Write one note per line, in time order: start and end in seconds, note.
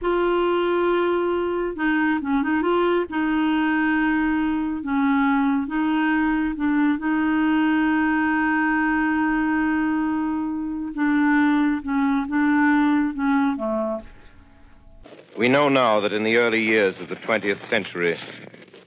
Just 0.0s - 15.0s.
0.01 1.75 F4
1.75 2.19 D#4
2.21 2.42 C#4
2.42 2.62 D#4
2.62 3.05 F4
3.09 4.82 D#4
4.82 5.67 C#4
5.67 6.55 D#4
6.55 6.98 D4
6.98 10.92 D#4
10.94 11.81 D4
11.82 12.26 C#4
12.27 13.14 D4
13.14 13.56 C#4
13.56 14.00 A3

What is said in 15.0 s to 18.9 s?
We know now that in the early years of the 20th century,